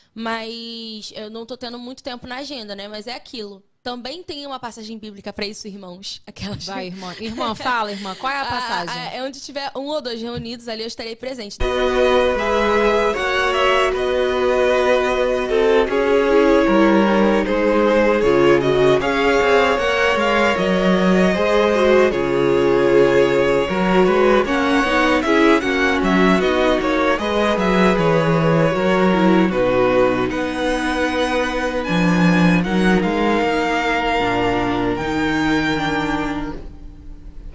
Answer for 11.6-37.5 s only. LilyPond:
<<
  \new Staff \with { instrumentName = "violin" } { \time 4/4 \tempo 4 = 77 dis''4 e''4 fis''8 e''8 dis''4~ | dis''4. cis''2 c''8~ | c''8 cis''8 dis''8 f''4 fis''8 f''8 dis''8~ | dis''4. cis''2~ cis''8~ |
cis''8 fis''4 e''8 fis''8 e''8 dis''8 cis''8 | dis''8 e''8 cis''2 b'4 | fis''2 gis''4 fis''8 f''8~ | f''2 g''2 | }
  \new Staff \with { instrumentName = "violin" } { \time 4/4 b'2 cis''4 b'4~ | b'4 a'8 gis'4 ais'4 gis'8~ | gis'4. cis''2~ cis''8~ | cis''8 c''4 gis'2 ais'8 |
b'8 cis''4 gis'8 fis'2 | b'2 ais'4 fis'4 | b'2. ais'4~ | ais'1 | }
  \new Staff \with { instrumentName = "viola" } { \time 4/4 fis'4 gis'4 fis'2~ | fis'2 e'4 dis'4~ | dis'8 f'8 fis'8 gis'4 ais'4.~ | ais'8 gis'8 fis'8 f'2 fis'8~ |
fis'8 cis'8 dis'8 e'8 cis'4 dis'4 | gis'2 fis'8 e'8 dis'4~ | dis'2 d'4 dis'4~ | dis'4 d'4 dis'4 d'4 | }
  \new Staff \with { instrumentName = "cello" } { \time 4/4 b4 gis4 ais4 b4~ | b4 c'8 cis'4 g4 gis8~ | gis8 cis4 cis'8 c'8 ais8 gis8 fis8~ | fis8 gis4 cis2 fis8 |
gis8 ais8 b8 cis'8 ais8 fis8 b8 ais8 | gis8 fis8 e4 fis4 b,4 | b2 f4 fis8 gis8 | ais4 ais,4 dis2 | }
>>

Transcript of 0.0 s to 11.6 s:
Mas eu não tô tendo muito tempo na agenda, né? Mas é aquilo. Também tem uma passagem bíblica pra isso, irmãos. Aquelas. Vai, irmã. Irmã, fala, irmã. Qual é a passagem? Ah, ah, é onde tiver um ou dois reunidos ali, eu estarei presente.